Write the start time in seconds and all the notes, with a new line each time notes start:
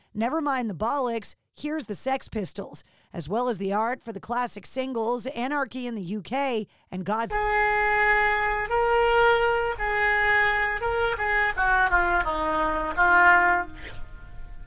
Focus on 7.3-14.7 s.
7.30 G#4
8.69 A#4
9.78 G#4
10.80 A#4
11.17 G#4
11.56 F#4
11.90 F4
12.23 D#4
12.96 F4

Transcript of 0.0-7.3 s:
Nevermind the Bollocks, Here's the Sex Pistols, as well as the art for the classic singles Anarchy in the UK and God